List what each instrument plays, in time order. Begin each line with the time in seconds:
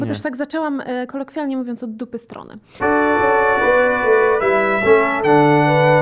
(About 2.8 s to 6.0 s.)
2.80 tuba D4, trombone F#4, horn A4, trumpet D5
3.19 tuba C#4
3.60 tuba B3, horn B4
4.03 tuba A3
4.40 tuba G3, trombone E4, trumpet E5
4.83 tuba A3, trombone C#4, horn A4
5.23 tuba D3, trombone D4, trumpet F#5
5.65 horn B4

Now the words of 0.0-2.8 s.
też tak zaczęłam e, kolokwialnie mówiąc od dupy strony.